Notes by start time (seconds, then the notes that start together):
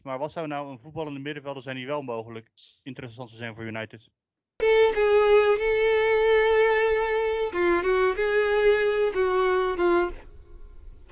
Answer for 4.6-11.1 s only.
4.60 A4
4.94 G#4
5.58 A4
7.52 F4
7.83 F#4
8.16 G#4
9.14 F#4
9.77 F4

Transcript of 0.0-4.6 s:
Maar wat zou nou een voetballende middenvelder zijn die wel mogelijk interessant zou zijn voor United?